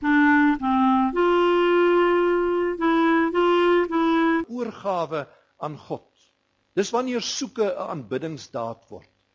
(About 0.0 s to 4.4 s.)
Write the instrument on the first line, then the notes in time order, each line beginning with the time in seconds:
clarinet
0.02 D4
0.59 C4
1.12 F4
2.78 E4
3.31 F4
3.88 E4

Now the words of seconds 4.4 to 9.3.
oorgawe aan God. Dis wanneer soeke 'n aanbiddingsdaad word.